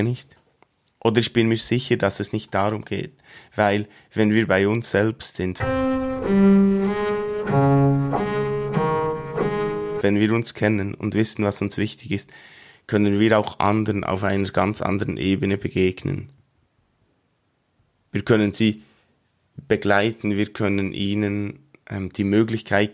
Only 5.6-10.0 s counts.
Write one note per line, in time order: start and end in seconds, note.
5.60 6.23 C4
6.25 6.85 G3
6.85 7.49 G#3
7.50 8.13 C#3
8.16 8.75 G#3
8.75 9.38 D#3
9.40 10.01 G#3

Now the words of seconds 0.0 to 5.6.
nicht. Oder ich bin mir sicher, dass es nicht darum geht. Weil wenn wir bei uns selbst sind,